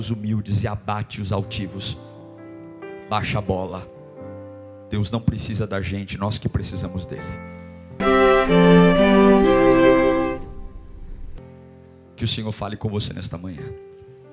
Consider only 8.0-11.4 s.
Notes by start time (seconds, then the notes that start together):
8.00 C4 G4 E5
8.47 F3 A4 D5
8.97 G3 B3 G4
9.43 C3 E4 C5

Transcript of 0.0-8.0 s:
os humildes e abate os altivos. Baixa a bola. Deus não precisa da gente, nós que precisamos dele.